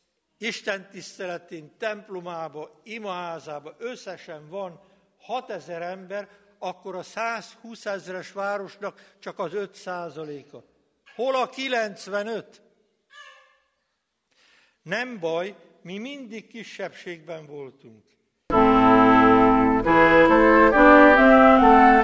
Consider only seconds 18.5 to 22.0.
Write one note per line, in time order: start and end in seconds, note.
18.50 19.83 A2
18.50 19.83 C4
18.50 19.82 E4
18.50 19.83 A4
19.83 20.28 E3
19.83 20.72 E4
19.83 20.29 G#4
19.83 20.27 B4
20.28 20.72 A3
20.28 20.70 A4
20.28 20.71 C5
20.70 21.18 B3
20.70 21.14 D4
20.70 21.59 G4
20.70 21.15 D5
21.14 22.02 C4
21.14 21.60 C4
21.14 21.57 E5
21.57 22.03 A3
21.57 22.03 A4
21.57 22.02 F#5